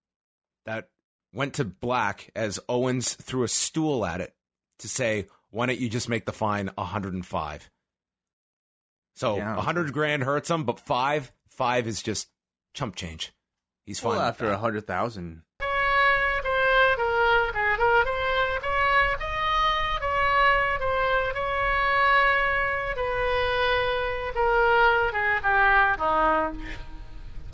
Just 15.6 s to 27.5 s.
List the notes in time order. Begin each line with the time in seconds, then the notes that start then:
15.60 C#5
16.44 C5
16.97 A#4
17.54 G#4
17.78 A#4
18.05 C5
18.62 C#5
19.19 D#5
20.00 C#5
20.79 C5
21.34 C#5
22.96 B4
24.35 A#4
25.12 G#4
25.43 G4
25.97 D#4